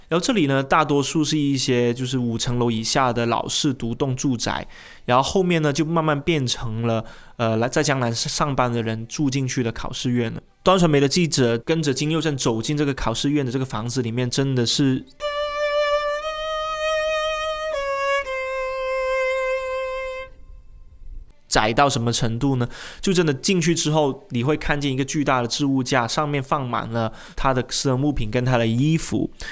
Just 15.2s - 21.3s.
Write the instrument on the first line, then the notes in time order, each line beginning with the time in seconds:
violin
15.20 D5
16.21 D#5
17.73 C#5
18.25 C5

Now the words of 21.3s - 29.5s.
窄到什么程度呢？就真的进去之后，你会看见一个巨大的置物架，上面放满了他的私人物品跟他的衣服。